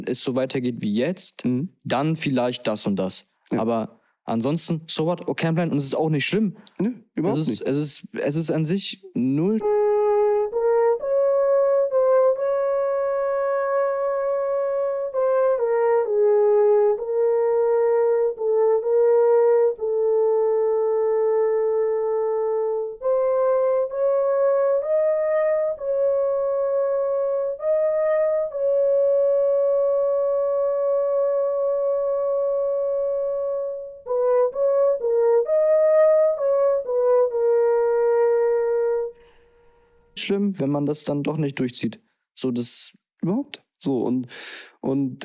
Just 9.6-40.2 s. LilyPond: \new Staff \with { instrumentName = "horn" } { \time 4/4 \tempo 4 = 65 gis'4 ais'8 cis''4 c''8 cis''4~ | cis''2 c''8 ais'8 gis'4 | ais'4. a'8 ais'4 a'4~ | a'2~ a'8 c''4 cis''8~ |
cis''8 dis''4 cis''2 dis''8~ | dis''8 cis''2.~ cis''8~ | cis''2~ cis''8 b'8 cis''8 ais'8 | dis''4 cis''8 b'8 ais'2 | }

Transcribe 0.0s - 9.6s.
es so weitergeht wie jetzt, Mhm. dann vielleicht das und das. Aber ansonsten, so what, okay, kein Plan. Und es ist auch nicht schlimm. Nö, überhaupt es, ist, nicht. es, ist, es ist an sich null